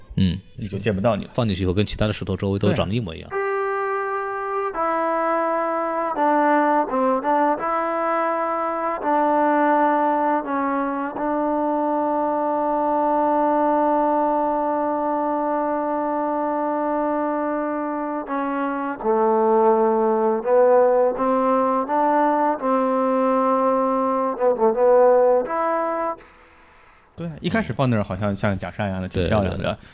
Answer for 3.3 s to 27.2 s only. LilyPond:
\new Staff \with { instrumentName = "trombone" } { \time 4/4 \tempo 4 = 84 g'2 e'2 | d'4 c'8 d'8 e'2 | d'2 cis'4 d'4~ | d'1~ |
d'1~ | d'4 cis'4 a2 | b4 c'4 d'4 c'4~ | c'4. b16 a16 b4 e'4 | }